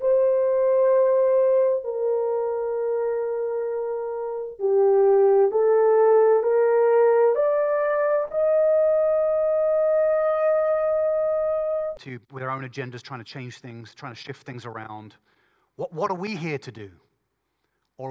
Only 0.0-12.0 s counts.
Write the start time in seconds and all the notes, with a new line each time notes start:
0.00 C5
1.84 A#4
4.59 G4
5.51 A4
6.42 A#4
7.35 D5
8.30 D#5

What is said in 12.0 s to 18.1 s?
to, with our own agendas, trying to change things, trying to shift things around? What, what are we here to do? Or